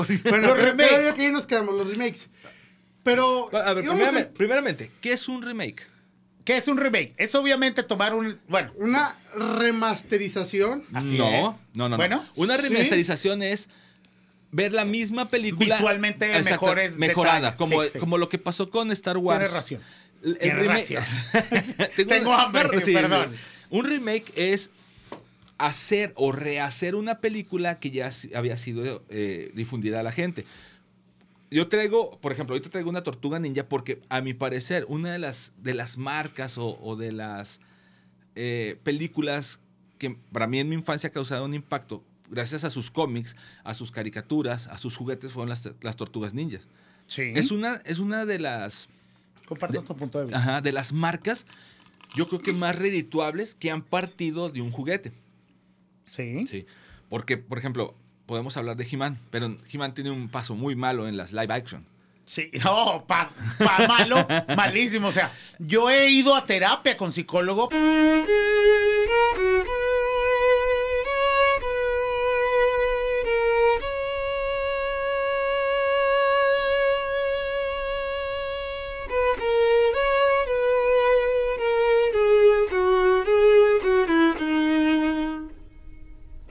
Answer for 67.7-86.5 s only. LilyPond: \new Staff \with { instrumentName = "violin" } { \time 4/4 \tempo 4 = 108 dis'4 gis'4. ais'8 fis'8 b'8~ | b'2 cis''4 b'4~ | b'2 ais'4 cis''4~ | cis''1~ |
cis''1~ | cis''8 b'8 ais'4 cis''4 b'4~ | b'4 ais'4 gis'4 fis'4 | gis'4 fis'8 e'8 dis'2 | }